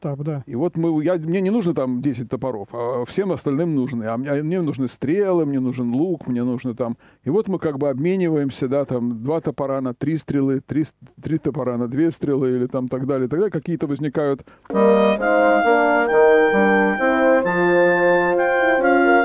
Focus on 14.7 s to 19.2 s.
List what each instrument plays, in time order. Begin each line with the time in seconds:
14.70 bassoon G3, horn A#3 A#4, clarinet D#5
15.17 bassoon G#3, horn D#4 C5, clarinet F5
15.64 bassoon A#3, horn D4 A#4
16.06 bassoon D#3, horn D#4, clarinet G5
16.52 bassoon G3, horn D4
16.97 bassoon C4, horn E4 C5
17.43 bassoon F3, horn F4, clarinet A5
18.35 bassoon F4, clarinet G5
18.59 horn E4
18.78 bassoon C#4, horn F4, clarinet F5
19.04 horn A#4